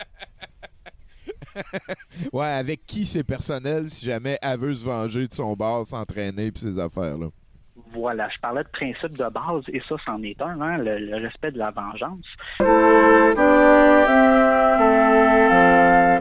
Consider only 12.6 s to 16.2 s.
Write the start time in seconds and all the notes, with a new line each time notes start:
12.60 A3 E4 A4 C5
13.35 B3 D4 G4 D5
14.05 C4 E5
14.77 A3 A4
15.48 F3 F5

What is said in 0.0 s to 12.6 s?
Ouais, avec qui c'est personnel si jamais elle veut se venger de son bar, s'entraîner puis ses affaires, là. Voilà, je parlais de principe de base et ça, c'en est un, hein, le, le respect de la vengeance.